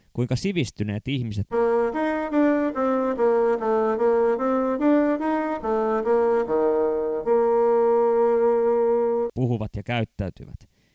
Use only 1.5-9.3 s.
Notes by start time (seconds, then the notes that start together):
1.51 A#3
1.93 D#4
2.31 D4
2.74 C4
3.16 A#3
3.59 A3
3.97 A#3
4.37 C4
4.78 D4
5.19 D#4
5.62 A3
6.04 A#3
6.46 D#3
7.24 A#3